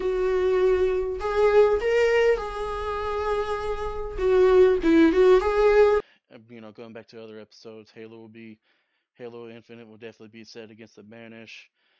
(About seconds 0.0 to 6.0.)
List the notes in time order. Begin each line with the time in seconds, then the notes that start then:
0.00 F#4
1.20 G#4
1.80 A#4
2.37 G#4
4.18 F#4
4.83 E4
5.12 F#4
5.40 G#4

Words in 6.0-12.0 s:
know, going back to other episodes, Halo will be, Halo Infinite will definitely be set against the Banish.